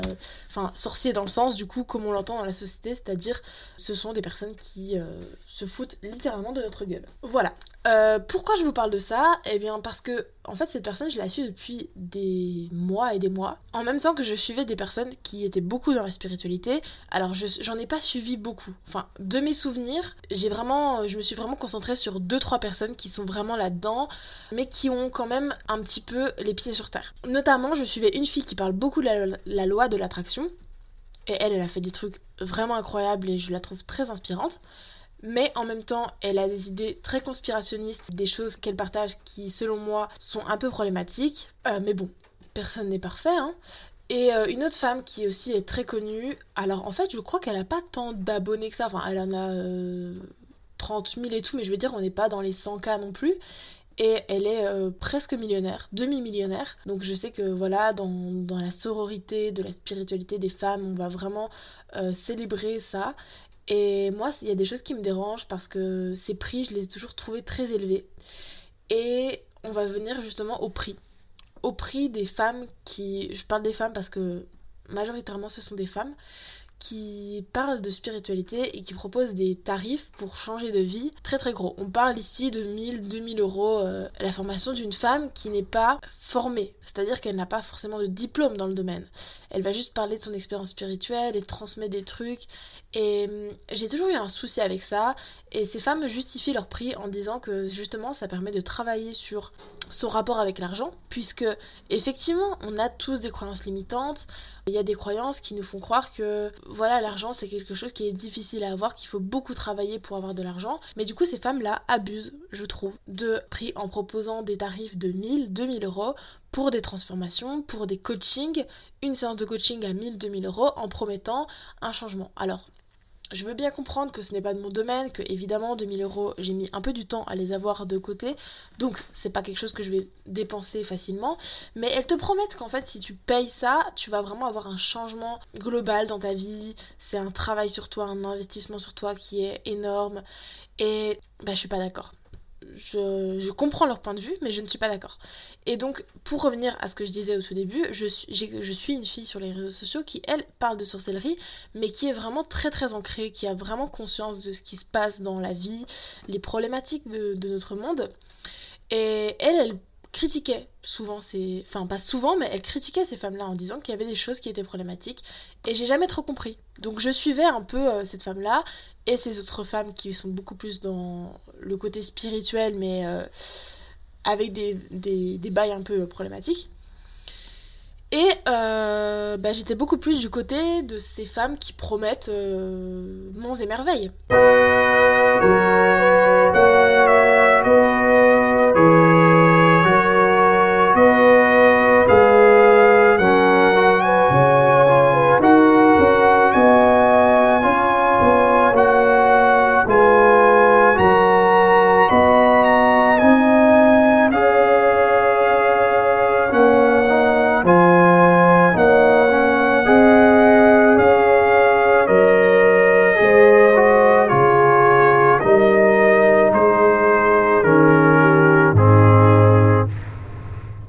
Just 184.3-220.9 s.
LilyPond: <<
  \new Staff \with { instrumentName = "trumpet" } { \time 4/4 \tempo 4 = 54 dis''4 cis''4 fis''8 e''8 dis''4 | cis''2 dis''4 f''4 | fis''8. gis''4~ gis''16 fis''4 gis''4~ | gis''4 fis''4 gis''4 ais''4 |
b''8 ais''8 gis''4 f''2 | fis''4 gis''4 fis''2 | f''4 dis''2 cis''4 | dis''4 c''4 ais'4 gis'4 | }
  \new Staff \with { instrumentName = "horn" } { \time 4/4 b'4 ais'8 b'8 cis''4 b'4~ | b'4 ais'4 b'2 | ais'8. b'16 cis''8. b'16 ais'4 dis''4 | cis''2 b'4 ais'4 |
dis''2 cis''2~ | cis''4 c''4 cis''4 dis''4 | cis''2 c''4 gis'4 | ais'4 gis'4. g'8 dis'4 | }
  \new Staff \with { instrumentName = "trombone" } { \time 4/4 fis'1 | gis'4 fis'2 gis'4 | cis'8 fis'4 f'8 fis'2 | f'4 fis'4 f'4 fis'4~ |
fis'4 dis'4 gis'2 | cis'8 dis'8 f'4 dis'8 cis'8 gis'4~ | gis'4 ais'4 gis'8 fis'8 f'4 | dis'2 cis'4 c'4 | }
  \new Staff \with { instrumentName = "tuba" } { \time 4/4 b4 fis4 ais4 b4 | e4 fis4 b4 gis4 | fis4 cis4 dis'8 cis'8 b4 | cis'8 b8 ais4 gis4 fis4 |
b4 c'4 cis'2 | ais4 f4 ais4 c'4 | cis'4 fis4 gis4 cis4 | g4 gis4 dis4 gis,4 | }
>>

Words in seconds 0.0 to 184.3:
Euh, enfin sorciers dans le sens du coup comme on l'entend dans la société, c'est-à-dire ce sont des personnes qui se foutent littéralement de notre gueule. Voilà. pourquoi je vous parle de ça? Eh bien parce que en fait cette personne, je la suis depuis des mois et des mois. En même temps que je suivais des personnes qui étaient beaucoup dans la spiritualité. Alors, j'en ai pas suivi beaucoup. Enfin, de mes souvenirs, j'ai vraiment, je me suis vraiment concentrée sur deux trois personnes qui sont vraiment là-dedans, mais qui ont quand même un petit peu les pieds sur terre. Notamment, je suivais une fille qui parle beaucoup de la, la loi de l'attraction. Et elle, elle a fait des trucs vraiment incroyables et je la trouve très inspirante mais en même temps, elle a des idées très conspirationnistes, des choses qu'elle partage qui, selon moi, sont un peu problématiques. Euh, mais bon, personne n'est parfait, hein. Et euh, une autre femme qui aussi est très connue, alors en fait, je crois qu'elle a pas tant d'abonnés que ça, enfin, elle en a 30 euh, 000 et tout, mais je veux dire, on n'est pas dans les 100K non plus. Et elle est presque millionnaire, demi-millionnaire. Donc je sais que voilà, dans, la sororité, de la spiritualité des femmes, on va vraiment célébrer ça. Et moi, il y a des choses qui me dérangent parce que ces prix, je les ai toujours trouvés très élevés. Et on va venir justement au prix. Au prix des femmes qui... Je parle des femmes parce que majoritairement ce sont des femmes qui parle de spiritualité et qui propose des tarifs pour changer de vie très très gros. On parle ici de 1000, 2000 euros euh, la formation d'une femme qui n'est pas formée, c'est-à-dire qu'elle n'a pas forcément de diplôme dans le domaine. Elle va juste parler de son expérience spirituelle et transmettre des trucs. Et hum, j'ai toujours eu un souci avec ça. Et ces femmes justifient leur prix en disant que justement ça permet de travailler sur son rapport avec l'argent, puisque effectivement on a tous des croyances limitantes, il y a des croyances qui nous font croire que voilà l'argent c'est quelque chose qui est difficile à avoir, qu'il faut beaucoup travailler pour avoir de l'argent, mais du coup ces femmes-là abusent, je trouve, de prix en proposant des tarifs de 1000, 2000 euros pour des transformations, pour des coachings, une séance de coaching à 1000, 2000 euros en promettant un changement. Alors, je veux bien comprendre que ce n'est pas de mon domaine, que évidemment 2000 euros j'ai mis un peu du temps à les avoir de côté, donc c'est pas quelque chose que je vais dépenser facilement, mais elles te promettent qu'en fait si tu payes ça, tu vas vraiment avoir un changement global dans ta vie, c'est un travail sur toi, un investissement sur toi qui est énorme, et bah je suis pas d'accord je, comprends leur point de vue, mais je ne suis pas d'accord. Et donc, pour revenir à ce que je disais au tout début, je suis, une fille sur les réseaux sociaux qui, elle, parle de sorcellerie, mais qui est vraiment très très ancrée, qui a vraiment conscience de ce qui se passe dans la vie, les problématiques de, de notre monde. Et elle, elle critiquait souvent ces... Enfin, pas souvent, mais elle critiquait ces femmes-là en disant qu'il y avait des choses qui étaient problématiques. Et j'ai jamais trop compris. Donc je suivais un peu euh, cette femme-là et ces autres femmes qui sont beaucoup plus dans le côté spirituel, mais euh, avec des, des, des, bails un peu problématiques. Et euh, bah, j'étais beaucoup plus du côté de ces femmes qui promettent monts et merveilles.